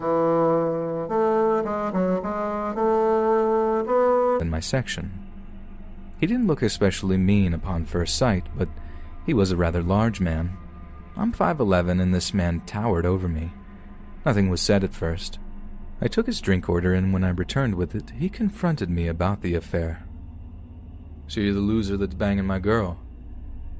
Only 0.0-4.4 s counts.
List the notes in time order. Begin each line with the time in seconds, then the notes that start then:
0.00 E3
1.08 A3
1.64 G#3
1.92 F#3
2.22 G#3
2.74 A3
3.85 B3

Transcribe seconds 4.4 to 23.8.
in my section. He didn't look especially mean upon first sight, but he was a rather large man. I'm 5'11 and this man towered over me. Nothing was said at first. I took his drink order and when I returned with it, he confronted me about the affair. So you're the loser that's banging my girl,